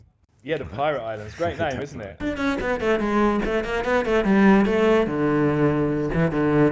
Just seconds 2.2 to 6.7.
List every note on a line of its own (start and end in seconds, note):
2.20 2.37 D4
2.37 2.57 C#4
2.61 2.80 B3
2.80 2.99 A3
2.99 3.40 G#3
3.45 3.64 A3
3.64 3.84 A#3
3.84 4.05 B3
4.05 4.24 A3
4.24 4.65 G3
4.65 5.07 A3
5.07 6.09 D3
6.13 6.31 E3
6.31 6.72 D3